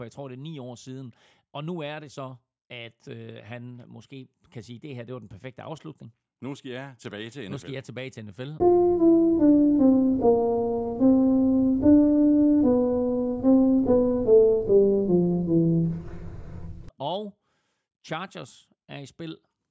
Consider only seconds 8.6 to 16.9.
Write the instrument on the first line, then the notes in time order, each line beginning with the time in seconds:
tuba
8.60 F4
8.98 E4
9.38 D4
9.78 C4
10.21 A#3
10.99 C4
11.82 D4
12.63 B3
13.43 C4
13.86 B3
14.25 A3
14.68 G3
15.08 F3
15.46 E3